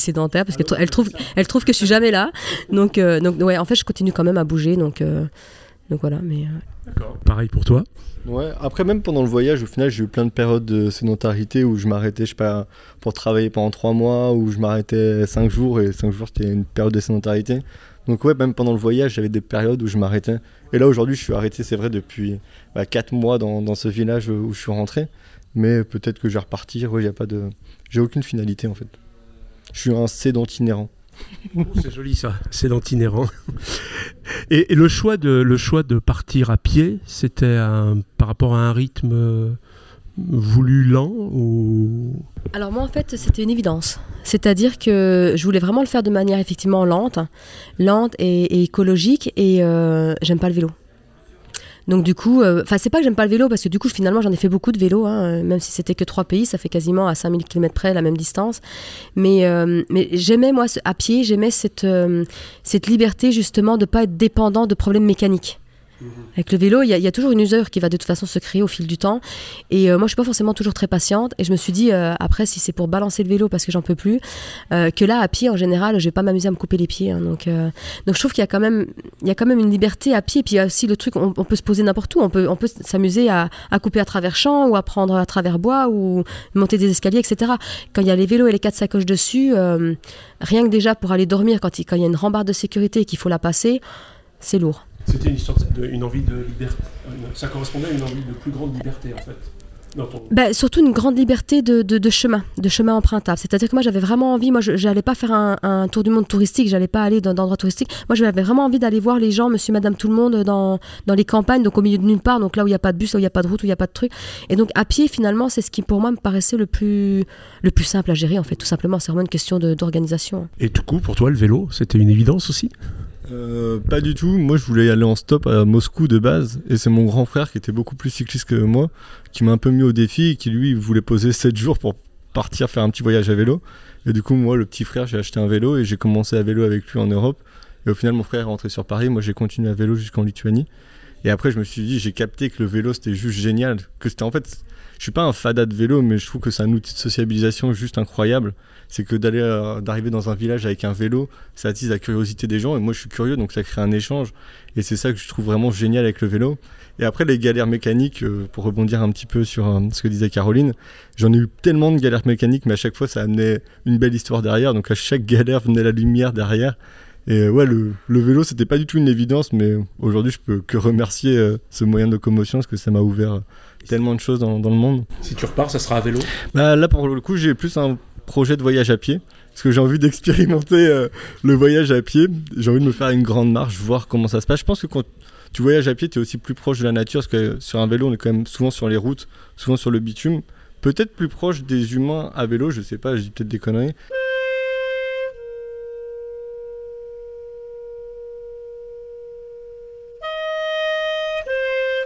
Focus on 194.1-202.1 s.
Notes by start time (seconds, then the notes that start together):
194.10 C5
195.31 A#4
200.21 D#5
201.46 C5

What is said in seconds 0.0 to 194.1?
sédentaire parce qu'elle elle trouve, elle trouve que je suis jamais là. Donc, euh, donc ouais, en fait, je continue quand même à bouger. Donc, donc voilà. Mais D'accord. Pareil pour toi. Ouais. Après, même pendant le voyage, au final, j'ai eu plein de périodes de sédentarité où je m'arrêtais, je sais pas, pour travailler pendant trois mois, où je m'arrêtais cinq jours et cinq jours c'était une période de sédentarité. Donc ouais, même pendant le voyage, j'avais des périodes où je m'arrêtais. Et là aujourd'hui, je suis arrêté, c'est vrai, depuis bah, quatre mois dans, dans, ce village où je suis rentré mais peut-être que je vais repartir. il y a pas de, j'ai aucune finalité en fait. Je suis un sédentinérant. Oh, c'est joli ça, l'antinérant. Et, et, le choix de le choix de partir à pied, c'était par rapport à un rythme euh, voulu lent ou? Alors moi en fait c'était une évidence. C'est-à-dire que je voulais vraiment le faire de manière effectivement lente, lente et, écologique et euh, j'aime pas le vélo. Donc du coup, euh, enfin c'est pas que j'aime pas le vélo parce que du coup finalement j'en ai fait beaucoup de vélo, hein, même si c'était que trois pays, ça fait quasiment à 5000 km près la même distance. Mais, euh, mais j'aimais moi à pied, j'aimais cette, cette liberté justement de pas être dépendant de problèmes mécaniques. Avec le vélo, il y, a toujours une usure qui va de toute façon se créer au fil du temps. Et euh, moi, je suis pas forcément toujours très patiente. Et je me suis dit, euh, après, si c'est pour balancer le vélo parce que j'en peux plus, euh, que là, à pied, en général, je vais pas m'amuser à me couper les pieds. Hein. donc, donc, je trouve qu'il y a quand même, y a quand même une liberté à pied. Et puis, il y a aussi le truc, on, peut se poser n'importe où. On peut, on peut s'amuser à, couper à travers champs ou à prendre à travers bois ou monter des escaliers, etc. Quand il y a les vélos et les quatre sacoches dessus, rien que déjà pour aller dormir, quand il, quand il y a une rambarde de sécurité et qu'il faut la passer, c'est lourd. C'était une histoire de, une envie de liberté. Ça correspondait à une envie de plus grande liberté en fait. Bah, surtout une grande liberté de, de, chemin, de chemin empruntable. C'est-à-dire que moi j'avais vraiment envie, moi je n'allais pas faire un, tour du monde touristique, j'allais pas aller dans d'endroits touristiques. Moi j'avais vraiment envie d'aller voir les gens, monsieur, madame, tout le monde dans, dans les campagnes, donc au milieu de nulle part, donc là où il n'y a pas de bus, là où il n'y a pas de route, où il n'y a pas de truc. Et donc à pied finalement c'est ce qui pour moi me paraissait le plus, le plus simple à gérer en fait, tout simplement. C'est vraiment une question d'organisation. Et du coup pour toi le vélo c'était une évidence aussi? Euh, pas du tout. Moi, je voulais aller en stop à Moscou de base. Et c'est mon grand frère qui était beaucoup plus cycliste que moi, qui m'a un peu mis au défi et qui, lui, voulait poser 7 jours pour partir faire un petit voyage à vélo. Et du coup, moi, le petit frère, j'ai acheté un vélo et j'ai commencé à vélo avec lui en Europe. Et au final, mon frère est rentré sur Paris. Moi, j'ai continué à vélo jusqu'en Lituanie. Et après, je me suis dit, j'ai capté que le vélo, c'était juste génial. Que c'était en fait, je suis pas un fada de vélo, mais je trouve que c'est un outil de sociabilisation juste incroyable c'est que d'aller euh, d'arriver dans un village avec un vélo, ça attise la curiosité des gens et moi je suis curieux donc ça crée un échange et c'est ça que je trouve vraiment génial avec le vélo. Et après les galères mécaniques, euh, pour rebondir un petit peu sur euh, ce que disait Caroline, j'en ai eu tellement de galères mécaniques mais à chaque fois ça amenait une belle histoire derrière donc à chaque galère venait la lumière derrière. Et ouais, le, le vélo, c'était pas du tout une évidence, mais aujourd'hui, je peux que remercier ce moyen de locomotion parce que ça m'a ouvert tellement de choses dans, dans, le monde. Si tu repars, ça sera à vélo? Bah, Là, pour le coup, j'ai plus un projet de voyage à pied. Parce que j'ai envie d'expérimenter euh, le voyage à pied. J'ai envie de me faire une grande marche, voir comment ça se passe. Je pense que quand tu voyages à pied, tu es aussi plus proche de la nature. Parce que sur un vélo, on est quand même souvent sur les routes, souvent sur le bitume. Peut-être plus proche des humains à vélo, je sais pas, je dis peut-être des conneries.